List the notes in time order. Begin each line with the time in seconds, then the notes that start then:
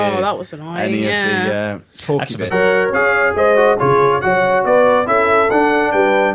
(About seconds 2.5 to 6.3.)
2.50 F#3 A#4 C#5 F#5
2.91 C#4 G#4 F5
3.35 G#3 C5 D#5
3.56 F#4
3.78 C#3 F4 G#4 C#5
4.21 F#3 F#4 C#5 F#5
4.64 B3 B4 D5
5.05 C#4 E4 A4 E5
5.50 D4 F#5
5.92 G3 B4 G5